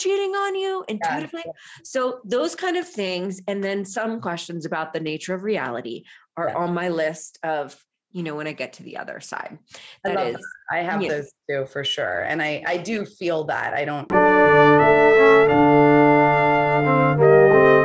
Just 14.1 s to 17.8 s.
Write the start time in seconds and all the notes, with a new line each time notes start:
14.10 F#3 D4 A4 D5
14.44 D3
14.79 A3 E5
15.16 C#4
15.47 D3 D4 F5
16.85 C4
17.16 G3 A#3 G4 D#5
17.50 A3 C4